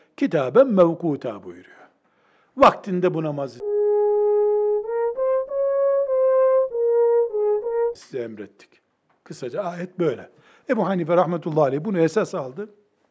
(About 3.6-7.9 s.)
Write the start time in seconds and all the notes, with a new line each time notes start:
3.60 G#4
4.83 A#4
5.15 C5
5.48 C#5
6.06 C5
6.71 A#4
7.30 G#4
7.62 A#4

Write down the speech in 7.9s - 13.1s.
size emrettik. Kısaca ayet böyle. Ebu Hanife rahmetullahi aleyh bunu esas aldı.